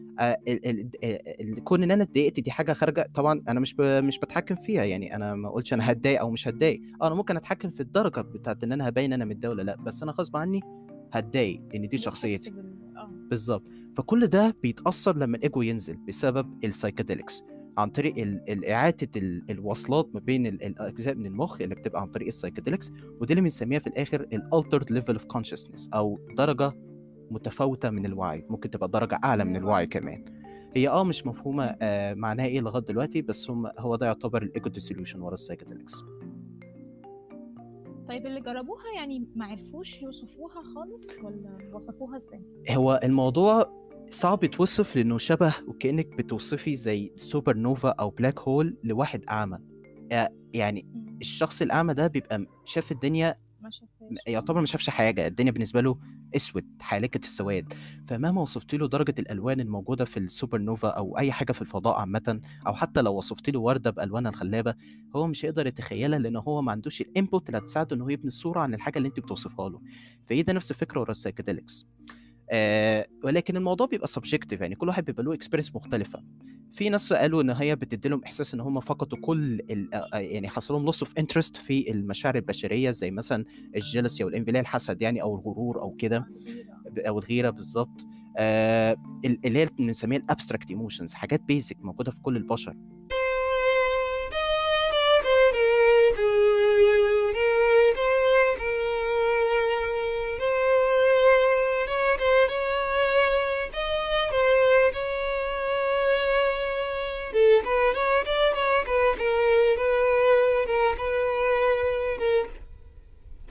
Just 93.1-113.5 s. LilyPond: \new Staff \with { instrumentName = "violin" } { \time 4/4 \tempo 4 = 99 c''2 dis''4 d''8 c''8 | ais'4 gis'2 ais'4 | c''4 ais'2. | c''2~ c''8 cis''8 c''8 cis''8~ |
cis''4. dis''4 c''4 cis''8~ | cis''2.~ cis''8 a'8 | b'8 cis''8 d''8 cis''8 b'8 ais'4 b'8~ | b'4 ais'8 b'2 ais'8 | }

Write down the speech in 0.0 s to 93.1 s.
آه ال- كون إن أنا اتضايقت دي حاجة خارجة طبعا أنا مش. مش بتحكم فيها. يعني أنا ما اقولش أنا هتضايق أو مش هتضايق. آه أنا ممكن أتحكم في الدرجة بتاعت إن أنا هبين أنا متضايق ولا لأ بس أنا غصب عني هتضايق لأن دي شخصيتي. بالظبط. فكل ده بيتأثر لما الايجو ينزل بسبب ال psychedelics عن طريق إعادة ال- الوصلات ما بين ال- الأجزاء من المخ اللي بتبقى عن طريق ال psychedelics ودي اللي بنسميها في الآخر ال altered level of consciousness أو درجة متفاوتة من الوعي. ممكن تبقى درجة أعلى من الوعي كمان. هي آه مش مفهومة آه معناها إيه لغاية دلوقتي بس هم هو ده يعتبر ال ego dissolution ورا ال psychedelics طيب اللي جربوها يعني ما عرفوش يوصفوها خالص ولا وصفوها إزاي؟ هو الموضوع صعب يتوصف لأنه شبه وكأنك بتوصفي زي سوبر نوفا أو black hole لواحد أعمى آه، يعني. الشخص الأعمى ده بيبقى شاف الدنيا ما شافهاش. يعتبر ما شافش حاجة الدنيا بالنسبة له أسود حالكة السواد. فمهما وصفت له درجة الألوان الموجودة في السوبر نوفا أو أي حاجة في الفضاء عامة أو حتى لو وصفت له وردة بألوانها الخلابة هو مش هيقدر يتخيلها لأن هو ما عندوش ال input اللي هتساعده إن هو يبني الصورة عن الحاجة اللي أنت بتوصفها له. فهي ده نفس الفكرة ورا ال psychedelics آه ولكن الموضوع بيبقى subjective يعني كل واحد بيبقى له experience مختلفة. في ناس قالوا إن هي بتدي لهم إحساس إن هم فقدوا كل ال- آه، يعني حصل لهم loss of interest في المشاعر البشرية زي مثلا ال jealousy أو هي الحسد يعني أو الغرور أو كده أو الغيرة بالظبط. آه ال- اللي هي بنسميها ال abstract emotions حاجات basic موجودة في كل البشر.